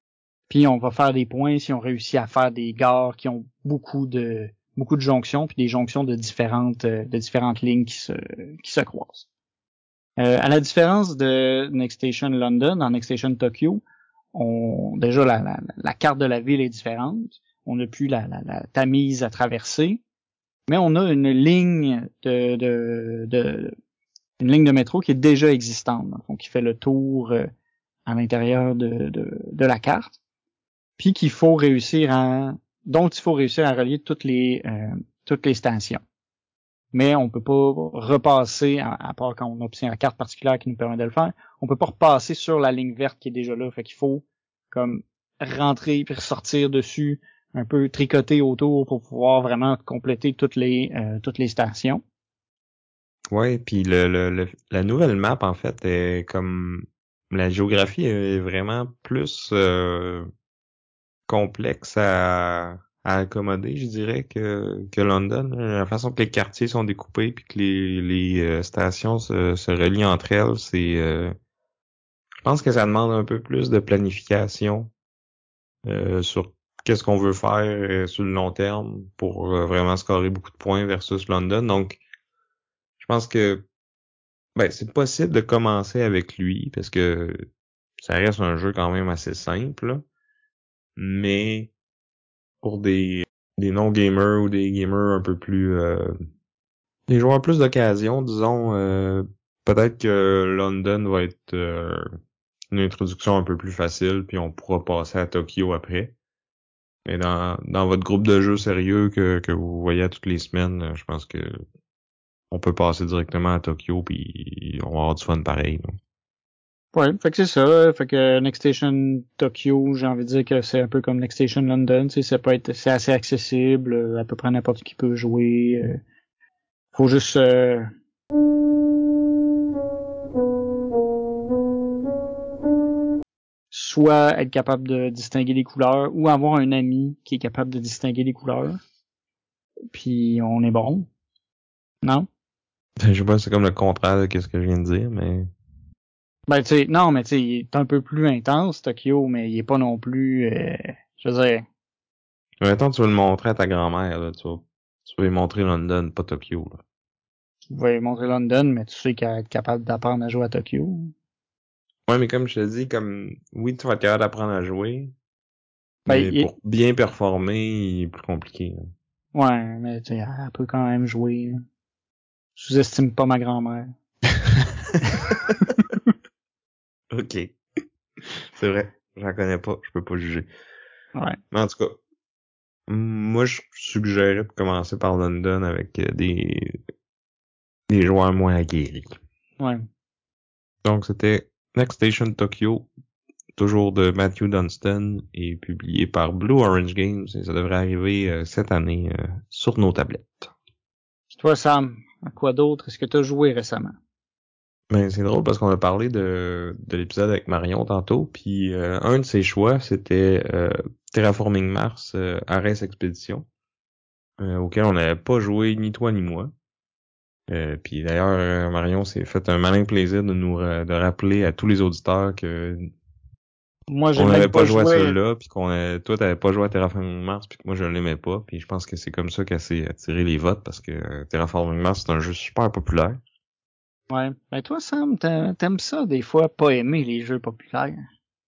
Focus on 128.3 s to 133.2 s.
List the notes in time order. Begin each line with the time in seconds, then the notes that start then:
128.30 D4
129.72 C#4
130.34 B3
130.91 A#3
131.48 B3
132.03 C#4
132.62 D4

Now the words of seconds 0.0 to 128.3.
Puis on va faire des points si on réussit à faire des gares qui ont beaucoup de beaucoup de jonctions puis des jonctions de différentes euh, de différentes lignes qui se qui se croisent. Euh, à la différence de Next Station London, en Next Station Tokyo, on déjà la, carte de la ville est différente. On n'a plus la, la, tamise à traverser, mais on a une ligne de, de, de une ligne de métro qui est déjà existante, donc qui fait le tour euh, à l'intérieur de, de, de la carte puis qu'il faut réussir à dont il faut réussir à relier toutes les euh, toutes les stations. Mais on peut pas repasser, à, part quand on obtient la carte particulière qui nous permet de le faire, on peut pas repasser sur la ligne verte qui est déjà là. Fait qu'il faut comme rentrer puis ressortir dessus, un peu tricoter autour pour pouvoir vraiment compléter toutes les euh, toutes les stations. Ouais, puis le, le, le- la nouvelle map en fait est comme la géographie est vraiment plus euh, complexe à, à accommoder, je dirais, que, que London. La façon que les quartiers sont découpés puis que les, les euh, stations se, se relient entre elles, c'est euh, je pense que ça demande un peu plus de planification euh, sur qu'est-ce qu'on veut faire euh, sur le long terme pour euh, vraiment scorer beaucoup de points versus London. Donc je pense que ben, c'est possible de commencer avec lui parce que ça reste un jeu quand même assez simple. Mais pour des, des non-gamers ou des gamers un peu plus... euh, des joueurs plus d'occasion, disons, euh, peut-être que London va être euh, une introduction un peu plus facile, puis on pourra passer à Tokyo après. Mais dans, dans votre groupe de jeux sérieux que, que vous voyez toutes les semaines, je pense que on peut passer directement à Tokyo puis on va avoir du fun pareil. là. Ouais, fait que c'est ça. Fait que Next Station Tokyo, j'ai envie de dire que c'est un peu comme Next Station London. Tu sais, ça peut être, c'est assez accessible. euh, À peu près n'importe qui peut jouer. euh. Faut juste euh,